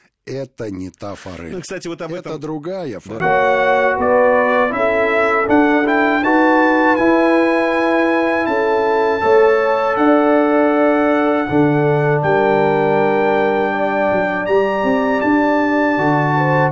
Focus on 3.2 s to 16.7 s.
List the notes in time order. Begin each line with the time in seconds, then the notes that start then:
3.20 A#3 F#4 C#5 F#5
3.95 B3 B4 D5
4.69 C#4 E4 E5
4.76 A4
5.46 D4 F#5
5.85 E4 G5
6.23 D#4 F#4 B4 A5
6.96 E4 G#5
8.46 C#4 A4 A5
9.20 A3 A4 C#5
9.96 D4 D5 F#5
11.49 D3 D4 A4
12.22 G3 A#4 G5
13.72 D5
14.11 F#3
14.46 G3 G4 A#5
14.83 C4
15.21 D4 A5
15.97 D3 F#4
16.36 C5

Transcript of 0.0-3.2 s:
это не та форель. Ну, кстати, вот об это этом... другая форель.